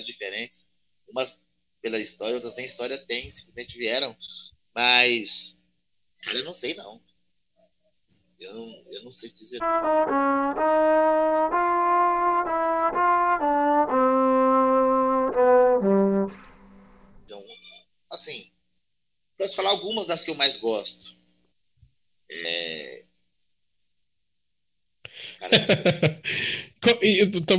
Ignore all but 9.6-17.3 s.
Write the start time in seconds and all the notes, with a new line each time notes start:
9.60 E4
9.83 D#4
10.08 C#4
10.57 D#4
11.51 F4
12.45 E4
12.93 F4
13.40 D4
13.89 C4
15.33 B3
15.80 G3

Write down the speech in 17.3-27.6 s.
não. Assim, posso falar algumas das que eu mais gosto. É... então